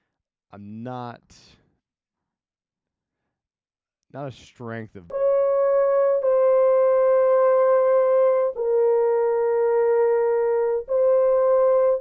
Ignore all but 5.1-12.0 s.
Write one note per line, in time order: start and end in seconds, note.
5.10 6.22 C#5
6.22 8.53 C5
8.55 10.86 A#4
10.88 12.01 C5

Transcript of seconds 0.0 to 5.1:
I'm not not a strength of